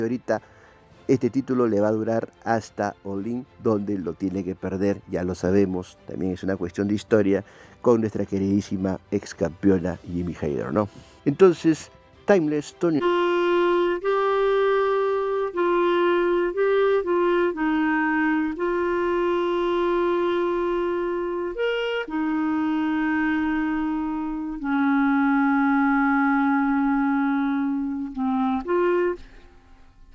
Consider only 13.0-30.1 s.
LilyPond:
\new Staff \with { instrumentName = "clarinet" } { \time 4/4 \tempo 4 = 119 f'2 g'2~ | g'4 f'2 g'4 | f'4 dis'2 f'4~ | f'1~ |
f'4 ais'4 dis'2~ | dis'2. cis'4~ | cis'1~ | cis'2 c'4 f'4 | }